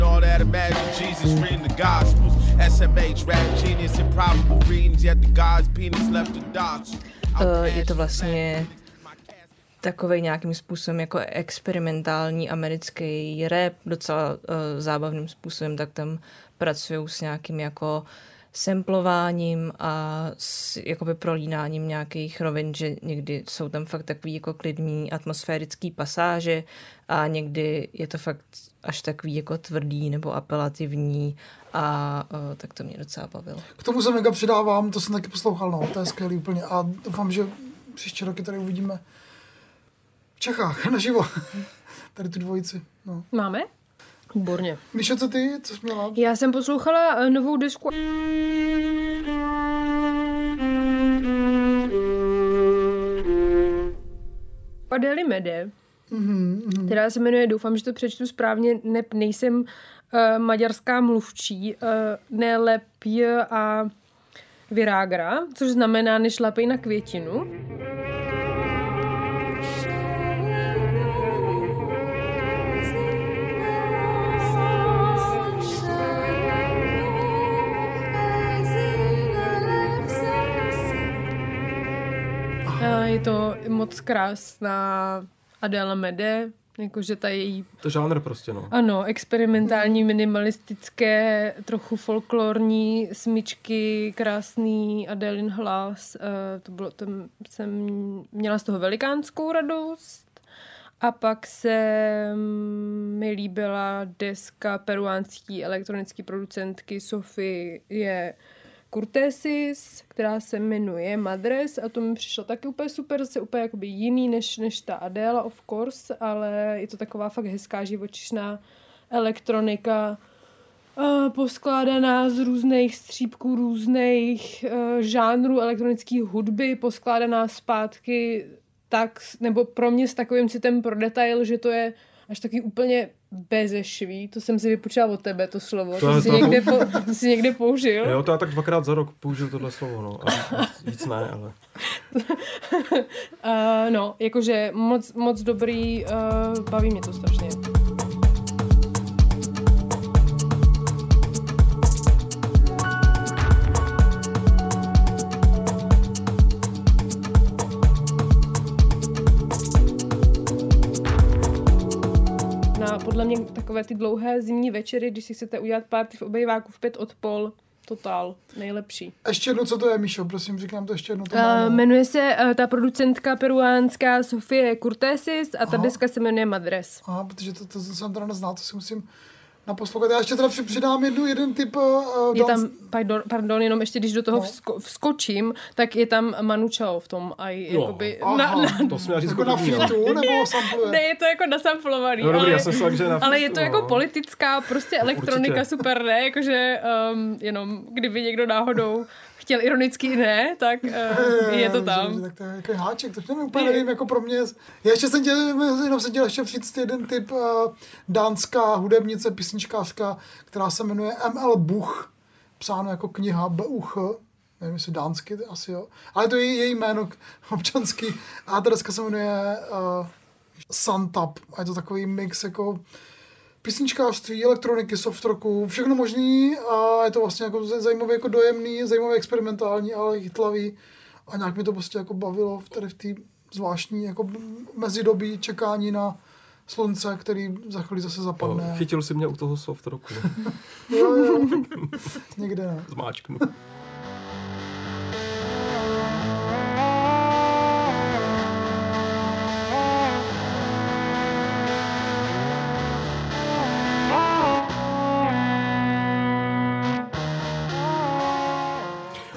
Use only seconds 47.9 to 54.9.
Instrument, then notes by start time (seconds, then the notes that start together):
viola
47.90 D#4
49.25 D4
50.57 C4
51.23 B3
51.90 G3
53.24 F3